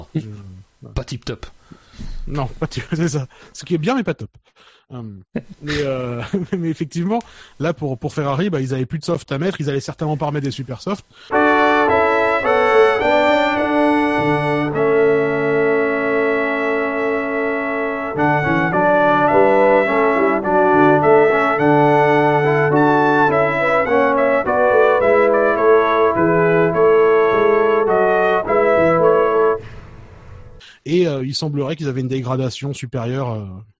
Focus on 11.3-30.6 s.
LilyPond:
<<
  \new Staff \with { instrumentName = "trumpet" } { \time 4/4 \tempo 4 = 105 d''4 e''4 fis''4 g''4 | fis''2 e''2~ | e''1 | fis''4 d''4 e''2 |
d''4 e''4 fis''2 | a''4 e''4 fis''8 e''8 d''4 | e''8 d''8 cis''4 b'4 cis''4~ | cis''4 dis''4 e''4 cis''4 | }
  \new Staff \with { instrumentName = "horn" } { \time 4/4 a'2 cis''4 d''4 | a'1~ | a'1~ | a'2 b'4 a'8 e'8 |
fis'4 a'2.~ | a'4. b'8 cis''4 b'4~ | b'4 a'4 gis'4 a'4~ | a'2 b'4. a'8 | }
  \new Staff \with { instrumentName = "trombone" } { \time 4/4 fis'4 e'4 a'4 d'4~ | d'2 cis'2~ | cis'1 | d'8 cis'8 d'2 cis'4 |
d'4. cis'8 d'4. e'8 | fis'4 e'4 cis'4 fis'4 | e'1~ | e'4 fis'4 e'2 | }
  \new Staff \with { instrumentName = "tuba" } { \time 4/4 d'4 cis'4 b8 a8 b8 cis'8 | d'4 d4 a2~ | a1 | d8 e8 fis4 g4 a8 g8 |
fis8 d8 a4 d2 | d'4 cis'4 ais4 b8 a8 | gis4 a4 e4 a4 | gis4 fis4 gis8 e8 a4 | }
>>